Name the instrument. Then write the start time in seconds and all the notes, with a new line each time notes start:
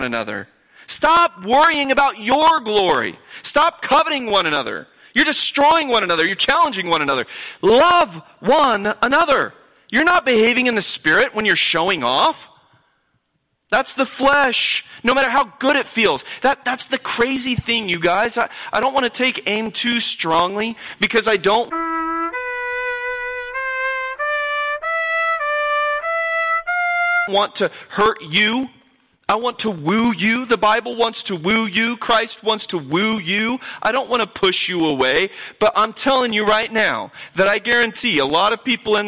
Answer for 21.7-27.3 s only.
trumpet
21.71 E4
22.32 B4
23.53 C5
24.18 D5
24.82 E5
25.39 D5
26.02 E5
26.66 F5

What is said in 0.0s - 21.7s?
another. Stop worrying about your glory. Stop coveting one another. You're destroying one another. You're challenging one another. Love one another. You're not behaving in the spirit when you're showing off. That's the flesh. No matter how good it feels. That, that's the crazy thing, you guys. I, I don't want to take aim too strongly because I don't